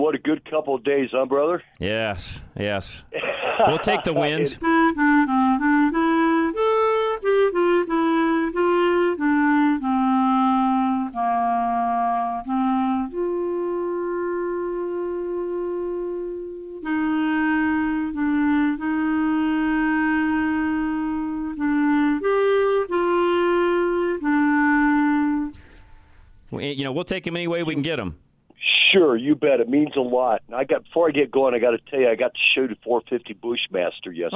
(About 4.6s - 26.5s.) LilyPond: \new Staff \with { instrumentName = "clarinet" } { \time 4/4 \tempo 4 = 92 e'8 d'8 c'8 d'8 e'4 a'4 | g'8 f'8 e'4 f'4 d'4 | c'2 ais2 | c'4 f'2.~ |
f'2~ f'8. dis'4~ dis'16~ | dis'8. d'4 dis'2~ dis'16~ | dis'2 d'4 g'4 | f'2 d'2 | }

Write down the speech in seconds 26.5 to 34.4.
you know, we'll take them any way we can get them. Sure, you bet. It means a lot. I got before I get going, I got to tell you, I got to shoot a 450 Bushmaster yesterday.